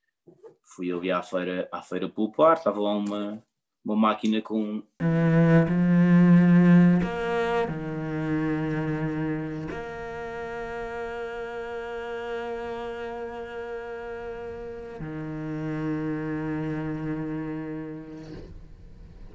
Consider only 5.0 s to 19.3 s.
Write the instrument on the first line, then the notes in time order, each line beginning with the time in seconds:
cello
5.00 E3
5.68 F3
7.02 A#3
7.68 D#3
9.70 A#3
14.99 D#3